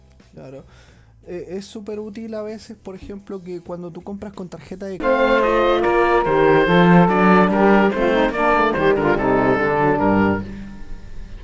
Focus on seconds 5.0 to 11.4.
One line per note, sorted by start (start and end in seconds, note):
5.00 5.83 A3
5.00 5.42 C4
5.00 5.80 C5
5.00 5.42 F5
5.42 6.26 F4
5.42 5.82 D#5
5.80 6.25 A#3
5.80 6.63 A#4
5.80 6.23 D5
6.25 6.67 D#3
6.25 6.67 G4
6.25 7.08 C5
6.65 7.07 F3
6.65 7.07 F4
6.65 7.49 A4
7.07 7.48 F#3
7.07 7.91 D4
7.07 7.50 D5
7.48 7.90 G3
7.48 7.94 G4
7.48 7.90 A#4
7.90 8.29 A3
7.90 8.33 C4
7.90 8.11 F4
7.90 8.32 C5
8.11 8.32 D#4
8.29 8.71 A#3
8.29 8.54 A#3
8.29 8.76 D4
8.29 8.72 D5
8.54 8.75 A3
8.72 8.96 D#3
8.72 9.78 G3
8.72 8.97 G4
8.72 8.93 C5
8.96 9.16 D3
8.96 9.18 F4
8.96 9.17 A#4
9.16 9.58 C3
9.16 9.59 D#4
9.16 9.99 A4
9.58 9.99 D3
9.58 10.43 D4
9.78 9.99 F#3
9.99 10.41 G2
9.99 10.40 G3
9.99 10.40 A#4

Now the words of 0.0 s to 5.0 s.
Claro. Eh, es súper útil a veces, por ejemplo, que cuando tú compras con tarjeta de